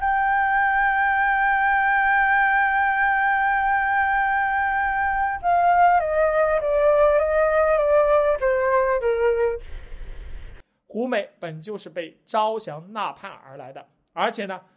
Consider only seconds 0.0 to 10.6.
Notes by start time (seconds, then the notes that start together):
0.00 G5
5.41 F5
6.00 D#5
6.61 D5
7.19 D#5
7.77 D5
8.40 C5
9.00 A#4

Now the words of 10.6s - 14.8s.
胡美本就是被招降纳叛而来的，而且呢，